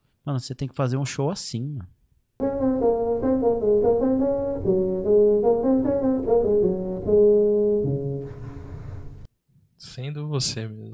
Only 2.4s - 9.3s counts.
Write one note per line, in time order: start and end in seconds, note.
2.40 2.60 C#4
2.60 2.80 C4
2.81 3.21 A#3
3.22 3.42 C4
3.42 3.60 A#3
3.60 3.81 G#3
3.83 4.00 A#3
4.00 4.19 C4
4.19 4.59 C#4
4.65 5.04 F#3
5.04 5.43 G#3
5.43 5.63 A#3
5.63 5.83 C4
5.84 6.01 C#4
6.01 6.21 C4
6.26 6.43 A#3
6.43 6.61 G#3
6.61 7.02 F#3
7.05 7.83 G#3
7.83 8.24 C#3